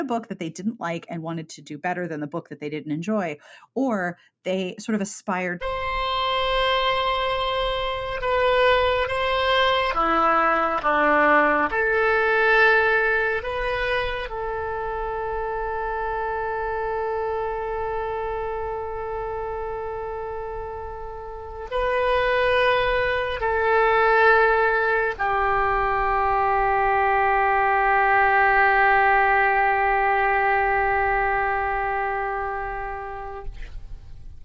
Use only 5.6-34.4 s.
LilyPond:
\new Staff \with { instrumentName = "oboe" } { \time 4/4 \tempo 4 = 69 c''2. b'4 | c''4 e'4 d'4 a'4~ | a'4 b'4 a'2~ | a'1~ |
a'2~ a'8 b'4.~ | b'8 a'2 g'4.~ | g'1~ | g'1 | }